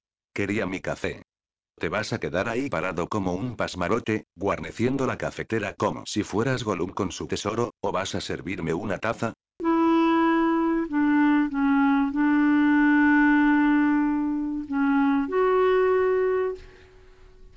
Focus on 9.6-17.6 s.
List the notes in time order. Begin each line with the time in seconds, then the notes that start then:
9.60 E4
10.88 D4
11.49 C#4
12.11 D4
14.68 C#4
15.28 F#4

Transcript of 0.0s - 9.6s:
Quería mi café. ¿Te vas a quedar ahí parado como un pasmarote, guarneciendo la cafetera como si fueras Gollum con su tesoro, o vas a servirme una taza?